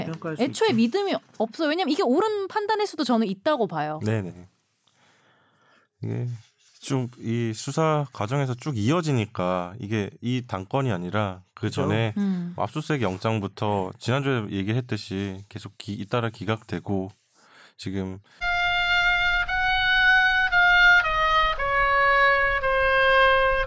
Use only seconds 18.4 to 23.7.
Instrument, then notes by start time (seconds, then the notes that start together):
oboe
18.40 F5
19.47 F#5
20.51 F5
21.03 D#5
21.58 C#5
22.61 C5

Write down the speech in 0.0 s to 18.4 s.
평가할 수 애초에 있죠. 믿음이 없어요. 왜냐면 이게 옳은 판단일 수도 저는 있다고 봐요. 네네. 이게 쭉이 수사 과정에서 쭉 이어지니까 이게 이 단건이 아니라 그. 전에 음. 압수수색 영장부터 지난주에 얘기했듯이 계속 기, 잇따라 기각되고 지금